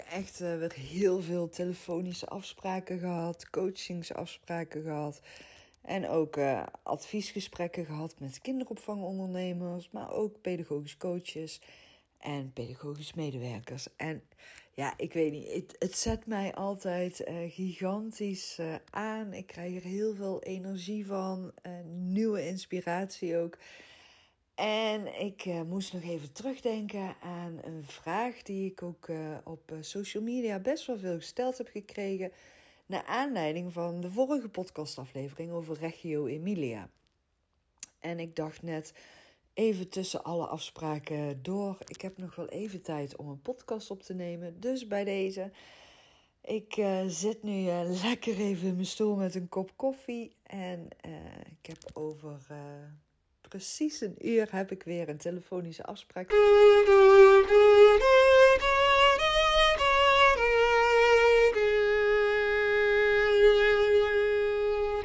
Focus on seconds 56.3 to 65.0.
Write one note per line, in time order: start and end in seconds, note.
56.30 56.86 G#4
56.86 57.44 G4
57.48 58.00 G#4
58.00 58.58 C5
58.60 59.18 C#5
59.18 59.76 D#5
59.78 60.36 C#5
60.36 61.52 A#4
61.53 65.02 G#4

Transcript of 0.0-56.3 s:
echt uh, weer heel veel telefonische afspraken gehad, coachingsafspraken gehad. En ook uh, adviesgesprekken gehad met kinderopvangondernemers, maar ook pedagogisch coaches en pedagogisch medewerkers. En ja, ik weet niet, het, het zet mij altijd uh, gigantisch uh, aan. Ik krijg er heel veel energie van, nieuwe inspiratie ook. En ik moest nog even terugdenken aan een vraag die ik ook op social media best wel veel gesteld heb gekregen. Naar aanleiding van de vorige podcastaflevering over Reggio Emilia. En ik dacht net even tussen alle afspraken door. Ik heb nog wel even tijd om een podcast op te nemen. Dus bij deze. Ik uh, zit nu lekker even in mijn stoel met een kop koffie. En ik heb over precies een uur heb ik weer een telefonische afspraak